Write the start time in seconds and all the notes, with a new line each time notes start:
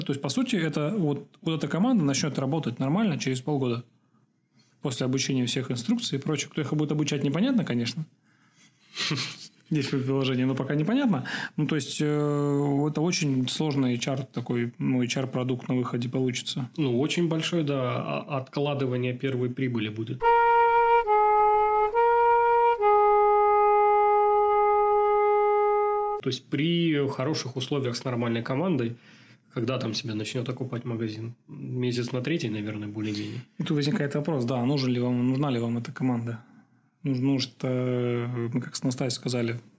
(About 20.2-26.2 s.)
20.21 A#4
21.04 G#4
21.92 A#4
22.77 G#4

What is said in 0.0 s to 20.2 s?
То есть, по сути, это вот, вот эта команда начнет работать нормально через полгода. После обучения всех инструкций и прочего. Кто их будет обучать, непонятно, конечно. Есть приложение, но пока непонятно. Ну, то есть, э, это очень сложный HR такой, ну, HR-продукт на выходе получится. Ну, очень большое, да, откладывание первой прибыли будет.